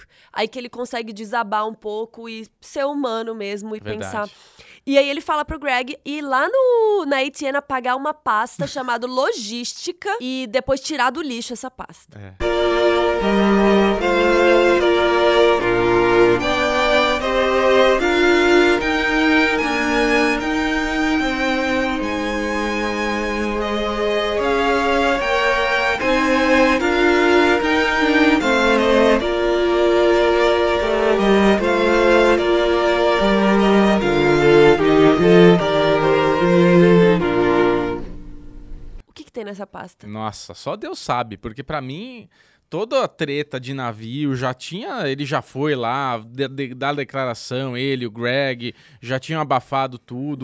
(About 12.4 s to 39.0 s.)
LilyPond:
<<
  \new Staff \with { instrumentName = "violin" } { \time 4/4 \tempo 4 = 75 d''4 dis''4 f''4 d''4 | ais'4 g''4 dis''4 f''4 | g''4 gis''4 g''2 | gis''2 dis''4 f''4 |
g''4 gis''4 f''4 g''4 | f''8 dis''8 d''2~ d''8 dis''8 | f''4 d''4. dis''8 f''4 | dis''4 d''8 c''4. ais'4 | }
  \new Staff \with { instrumentName = "violin" } { \time 4/4 ais'2 c''4 ais'4 | f'4 d''4 c''4 ais'4~ | ais'2. c''4~ | c''2. cis''4~ |
cis''4 c''4 ais'2 | c''4 ais'2. | c''4 ais'2~ ais'8 a'8 | g'8 a'8 ais'4. a'8 f'4 | }
  \new Staff \with { instrumentName = "viola" } { \time 4/4 f'4 g'4 f'2 | d'2 g'4 f'4 | dis'4 ais4 dis'2~ | dis'2 gis'2 |
ais'4 dis'4 f'4 dis'8 d'8 | c'4 f'2 g'4 | f'2 g'4 f'4 | dis'8 f'8 g'4 f'8. dis'16 d'4 | }
  \new Staff \with { instrumentName = "cello" } { \time 4/4 ais4 g4 a4 ais4 | ais,4 b4 c'4 d'4 | dis'4 d'4 dis'4 c'4 | gis2. cis'4 |
ais4 c'4 d'4 dis'4 | a4 ais2 a8 g8 | a4 ais4 g4 d4 | dis8 f8 dis4 f4 ais,4 | }
>>